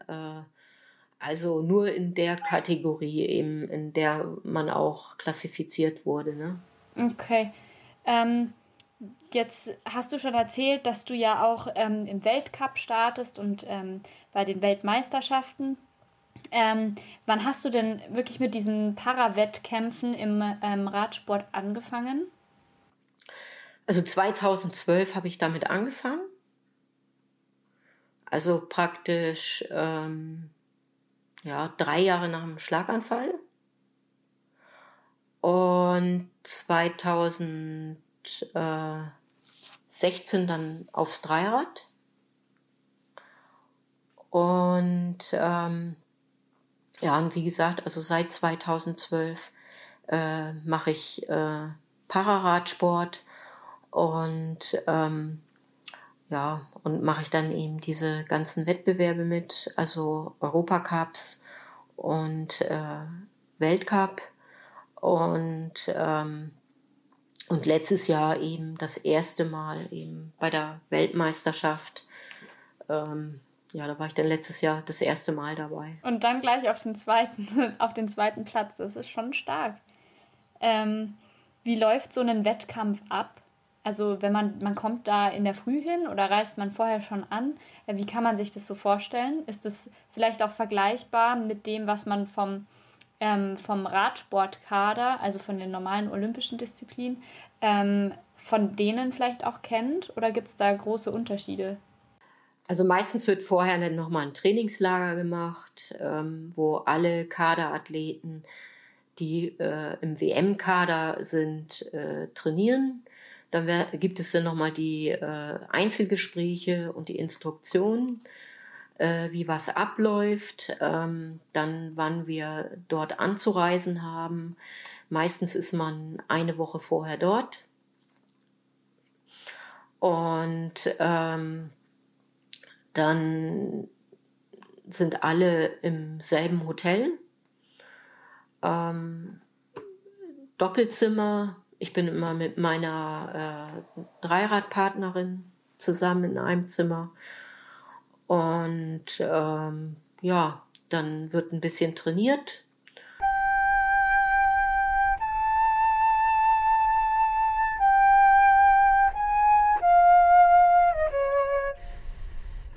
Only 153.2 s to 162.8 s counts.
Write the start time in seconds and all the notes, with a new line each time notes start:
153.20 G5
155.19 A5
157.78 G5
159.13 G#5
159.81 F5
160.93 D#5
161.10 C#5